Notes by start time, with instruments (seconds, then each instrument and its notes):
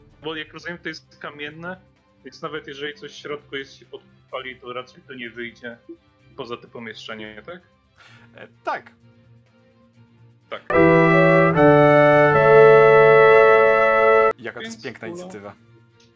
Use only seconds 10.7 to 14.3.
10.70 tuba E3, trombone G4, horn B4, trumpet E5
11.10 horn C#5
11.53 tuba D3, trombone A4, horn D5, trumpet F#5
12.32 tuba A3, horn C#5, trumpet E5